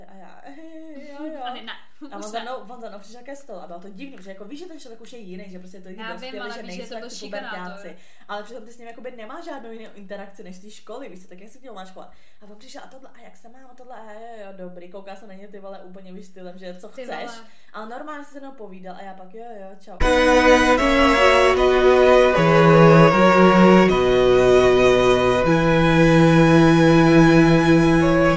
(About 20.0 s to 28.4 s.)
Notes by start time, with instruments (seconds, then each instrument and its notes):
20.00 cello B3, viola D#4, violin B4 F#5
20.76 cello A#3, viola C#4, violin C#5 E5
21.16 viola F#4
21.54 cello B3, violin B4 D#5
22.33 cello E3, viola G#4, violin C#5
23.10 cello F#3, viola F#4, violin A#4
23.88 cello B2, violin B4 D#5
25.44 cello E3, viola E4, violin G#5
28.00 violin C#5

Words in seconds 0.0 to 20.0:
A já, jo, jo. A ne, ne. A on za mnou, on za mnou přišel ke stolu a bylo to divný, protože jako víš, že ten člověk už je jiný, že prostě to dospěli, ale že nejsou to jak byl ty šikanátor. pubertáci. Ale přitom ty s ním jakoby nemáš žádnou jinou interakci než z té školy, víš co, tak jak se tím máš chovat. A on přišel a tohle, a jak se mám, a tohle, a jo, jo, dobrý, kouká se na ně ty vole úplně víš stylem, že co Ty chceš. vole. Ale normálně se se mnou povídal a já pak jo, jo, čau.